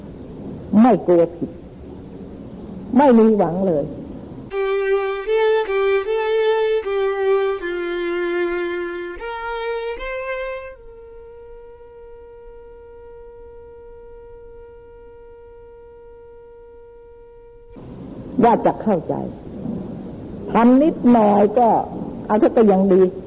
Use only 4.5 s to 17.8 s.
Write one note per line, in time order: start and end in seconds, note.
4.51 5.26 G4
5.26 5.65 A4
5.67 6.05 G4
6.05 6.83 A4
6.84 7.60 G4
7.60 9.16 F4
9.19 9.97 A#4
9.98 10.75 C5
10.75 17.76 A#4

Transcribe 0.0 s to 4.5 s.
ไม่กลัวผิดไม่มีหวังเลย